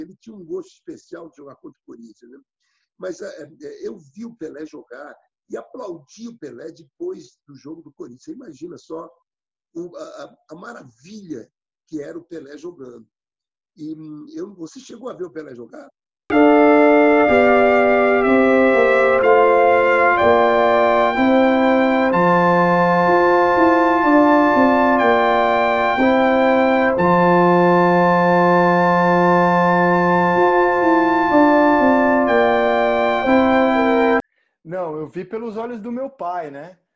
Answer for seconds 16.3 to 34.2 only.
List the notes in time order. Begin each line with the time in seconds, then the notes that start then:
16.30 D4 A4 D5 F5
17.27 B3 G4
18.22 C4 C5 E5
18.74 A#3
19.21 A3 F4 F5
20.16 A#3 D5 G5
21.14 C4 E4 C5
22.11 F3 F4 A5
23.07 F4
23.56 E4
24.03 D4 D5
24.55 C4
24.98 A#3 G5
25.97 C4 E4 C5
26.97 F3 F4 A5
30.35 F4
30.81 E4
31.30 D4 D5
31.80 C4
32.27 A#3 G5
33.22 C4 E4 C5
33.75 A#4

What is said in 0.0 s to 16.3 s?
Ele tinha um gosto especial de jogar contra o Corinthians. Né? Mas é, é, eu vi o Pelé jogar e aplaudi o Pelé depois do jogo do Corinthians. Você imagina só a, a maravilha que era o Pelé jogando. E hum, eu, você chegou a ver o Pelé jogar?